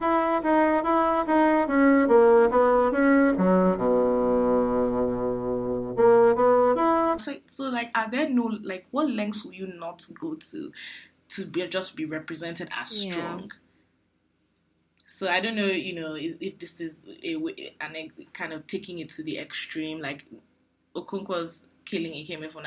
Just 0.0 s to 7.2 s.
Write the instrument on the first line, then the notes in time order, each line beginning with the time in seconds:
bassoon
0.01 E4
0.42 D#4
0.83 E4
1.27 D#4
1.67 C#4
2.08 A#3
2.50 B3
2.91 C#4
3.37 F#3
3.76 B2
5.96 A#3
6.35 B3
6.75 E4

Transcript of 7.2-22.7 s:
So, so like, are there no like what lengths will you not go to to be just be represented as Yeah. strong? So I don't know, you know, if, if this is a, way- an kind of taking it to the extreme, like Okonkwo's killing Ikemefuna.